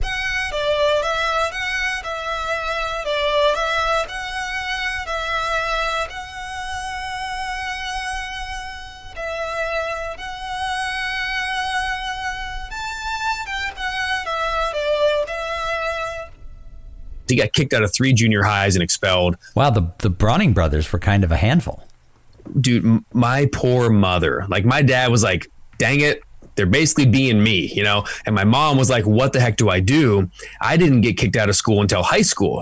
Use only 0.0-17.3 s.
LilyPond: \new Staff \with { instrumentName = "violin" } { \time 4/4 \tempo 4 = 118 fis''4 d''4 e''4 fis''4 | e''2 d''4 e''4 | fis''2 e''2 | fis''1~ |
fis''2 e''2 | fis''1~ | fis''4 a''4. g''8 fis''4 | e''4 d''4 e''2 | }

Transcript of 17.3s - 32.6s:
He got kicked out of three junior highs and expelled. wow, the the Browning brothers were kind of a handful. Dude, my poor mother. Like my dad was like, "Dang it." They're basically being me, you know? And my mom was like, What the heck do I do? I didn't get kicked out of school until high school.